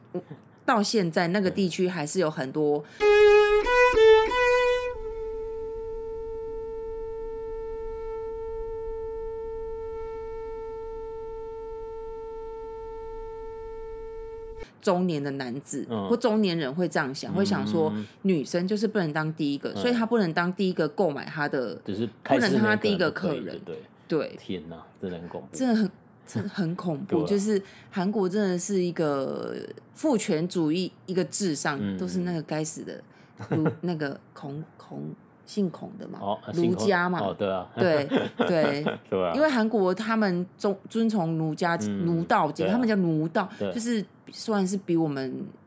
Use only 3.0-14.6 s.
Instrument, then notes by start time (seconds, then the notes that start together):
violin
3.00 G#4
3.64 B4
3.94 A4
4.29 B4
4.93 A4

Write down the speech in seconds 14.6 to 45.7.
中年的男子或中年人会这样想，会想说女生就是不能当第一个，所以他不能当第一个购买他的，不能当他第一个客人。对对，天哪，真的很恐怖，真的很恐怖。就是韩国真的是一个父权主义，一个至上都是那个该死的，那个孔孔。姓孔的嘛，儒家嘛，对啊，对对，因为韩国他们尊尊崇儒家儒道，他们叫儒道，就是算是比我们，